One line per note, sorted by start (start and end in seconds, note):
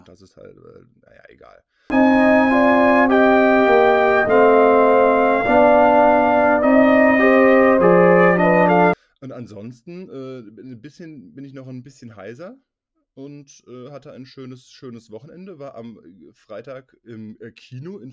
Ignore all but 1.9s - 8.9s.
1.90 3.66 C4
1.90 2.50 D#4
1.90 2.49 D#5
1.90 3.08 G#5
2.50 3.08 F4
2.50 3.09 D5
3.08 4.26 G4
3.08 5.44 D#5
3.08 4.27 G5
3.66 4.25 A#3
4.26 5.44 A3
4.26 5.44 C4
4.26 6.61 F5
5.44 6.62 B3
5.44 6.61 D4
5.44 7.20 D5
6.61 7.79 C4
6.61 7.18 D#4
6.61 7.79 D#5
7.18 7.77 G4
7.18 8.38 C5
7.79 8.93 F3
7.79 8.36 G#4
7.79 8.38 D5
8.36 8.93 D4
8.36 8.67 B4
8.36 8.67 D#5
8.67 8.93 A4
8.67 8.93 F5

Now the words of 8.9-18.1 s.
Und ansonsten äh, ein bisschen, bin ich noch ein bisschen heiser und äh, hatte ein schönes, schönes Wochenende, war am äh, Freitag im äh, Kino in